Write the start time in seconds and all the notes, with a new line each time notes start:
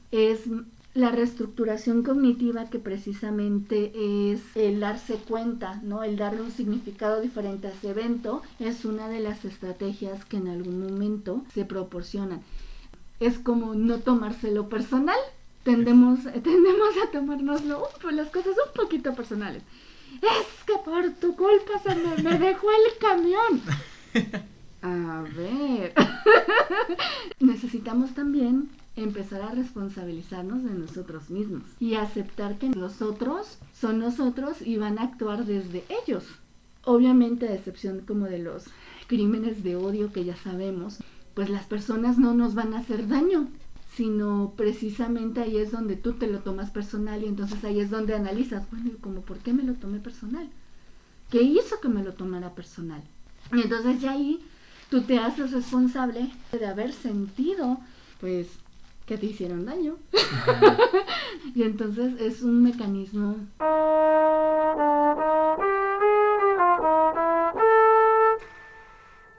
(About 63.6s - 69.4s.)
63.60 D#4
64.76 D4
65.17 D#4
65.60 G4
66.00 G#4
66.38 G4
66.58 F4
66.81 D#4
67.14 E4
67.58 A4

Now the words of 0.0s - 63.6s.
Es la reestructuración cognitiva que precisamente es el darse cuenta, ¿no? El darle un significado diferente a ese evento es una de las estrategias que en algún momento se proporcionan. Es como no tomárselo personal. Tendemos, tendemos a tomárnoslo pues, las cosas un poquito personales. Es que por tu culpa se me, me dejó el camión. A ver. Necesitamos también empezar a responsabilizarnos de nosotros mismos y aceptar que los otros son nosotros y van a actuar desde ellos. Obviamente, a excepción como de los crímenes de odio que ya sabemos, pues las personas no nos van a hacer daño, sino precisamente ahí es donde tú te lo tomas personal y entonces ahí es donde analizas, bueno, como por qué me lo tomé personal? ¿Qué hizo que me lo tomara personal? Y entonces ya ahí tú te haces responsable de haber sentido pues que te hicieron daño. y entonces es un mecanismo